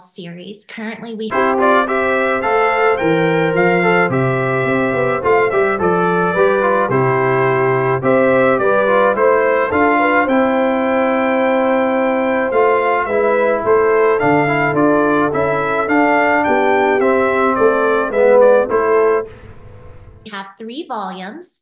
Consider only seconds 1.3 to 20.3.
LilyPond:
<<
  \new Staff \with { instrumentName = "trumpet" } { \time 4/4 \tempo 4 = 107 c''8 d''8 e''4 f''4 g''4 | f''4 e''2 f''8 e''8 | d''2 c''2 | e''4 d''4 c''4 f''4 |
g''1 | f''4 e''4 c''4 f''4 | d''4 e''4 f''4 g''4 | e''4 d''4 e''8 d''8 c''4 | }
  \new Staff \with { instrumentName = "horn" } { \time 4/4 g'4 c''2.~ | c''1~ | c''4 b'4 g'2 | c''4 b'4 c''4 a'8 b'8 |
c''1~ | c''4 b'4 a'2~ | a'2. g'4~ | g'4 a'4 b'4 a'4 | }
  \new Staff \with { instrumentName = "trombone" } { \time 4/4 e'8 f'8 g'4 a'4 ais'4~ | ais'8 a'8 g'2 f'8 g'8 | a'4 g'8 f'8 e'2 | g'4. f'8 e'4 f'4 |
e'1 | f'4 e'2 d'8 e'8 | f'4 e'4 d'2 | c'2 b4 e'4 | }
  \new Staff \with { instrumentName = "tuba" } { \time 4/4 c'2 a4 e4 | f4 c4 c'8 b8 a8 g8 | f4 g4 c2 | c'4 g4 a4 d'4 |
c'1 | a4 gis4 a4 d4 | d'4 cis'4 d'4 b4 | c'4 a4 gis4 a4 | }
>>